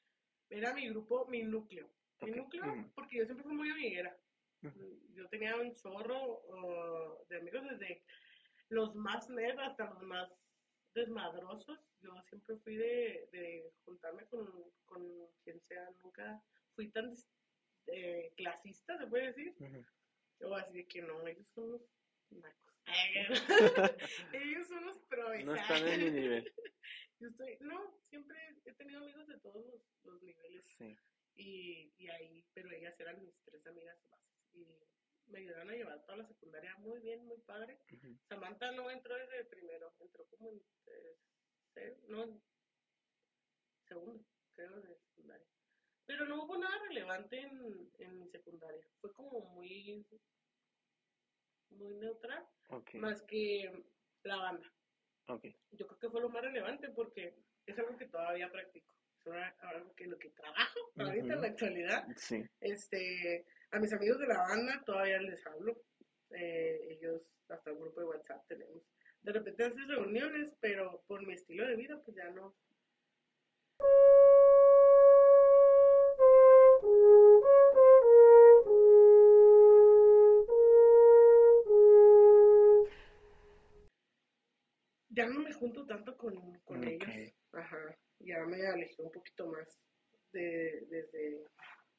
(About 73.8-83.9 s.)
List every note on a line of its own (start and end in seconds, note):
73.80 76.18 C#5
76.18 76.79 C5
76.82 77.41 G#4
77.41 77.72 C#5
77.74 78.02 C5
78.02 78.62 A#4
78.65 80.47 G#4
80.48 81.66 A#4
81.66 82.87 G#4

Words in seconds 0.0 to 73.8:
Era mi grupo, mi núcleo. Mi núcleo, ujú. porque yo siempre fui muy amiguera. Yo tenía un chorro uh, de amigos desde los más nerds hasta los más desmadrosos. Yo siempre fui de, de juntarme con, con quien sea. Nunca fui tan eh, clasista, se puede decir. O así de que no, ellos son los nacos. ellos son los pros. No están en mi nivel. Yo estoy, no, siempre he tenido amigos de todos los, los niveles Sí. y, y ahí, pero ellas eran mis tres amigas bases y me ayudaron a llevar toda la secundaria muy bien, muy padre. Samantha no entró desde primero, entró como en tercero, no, en segundo, creo, de secundaria. Pero no hubo nada relevante en, en mi secundaria, fue como muy, muy neutral, Ok. más que la banda. Ok. Yo creo que fue lo más relevante porque es algo que todavía practico. Es algo que lo que trabajo ahorita en la actualidad. Sí. Este, a mis amigos de la banda todavía les hablo. Eh, ellos, hasta un grupo de WhatsApp tenemos. De repente haces reuniones, pero por mi estilo de vida, pues ya no.